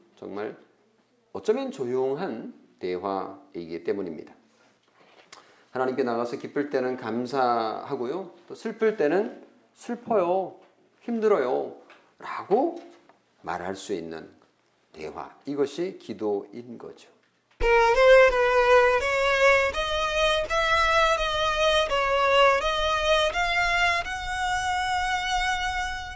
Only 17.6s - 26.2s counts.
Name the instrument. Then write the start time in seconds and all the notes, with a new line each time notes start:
violin
17.61 A#4
17.94 C5
18.29 B4
19.00 C#5
19.73 D#5
20.49 E5
21.17 D#5
21.89 C#5
22.61 D#5
23.32 F5
24.04 F#5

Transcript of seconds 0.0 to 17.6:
정말 어쩌면 조용한 대화이기 때문입니다. 하나님께 나가서 기쁠 때는 감사하고요. 또 슬플 때는 슬퍼요. 힘들어요. 라고 말할 수 있는 대화. 이것이 기도인 거죠.